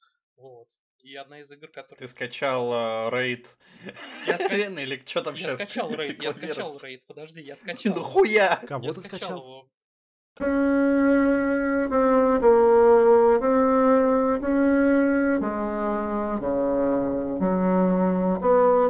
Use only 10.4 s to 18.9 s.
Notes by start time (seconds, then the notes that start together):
10.40 C#4
11.90 C4
12.40 A#3
13.40 C4
14.40 C#4
15.40 G#3
16.40 C#3
17.40 F#3
18.40 B3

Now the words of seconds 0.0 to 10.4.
Вот. И одна из игр, Ты которая... скачал э, рейд Я, ска- или что там я сейчас? скачал рейд, я скачал рейд, подожди, я скачал. Ну хуя! Кого Я ты скачал скачал? его.